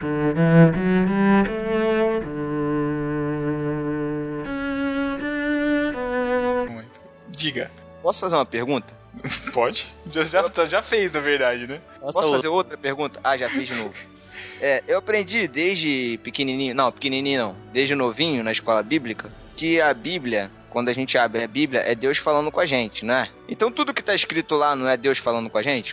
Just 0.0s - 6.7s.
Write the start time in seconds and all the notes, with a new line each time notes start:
0.01 D3
0.35 E3
0.75 F#3
1.07 G3
1.47 A3
2.24 D3
4.45 C#4
5.20 D4
5.93 B3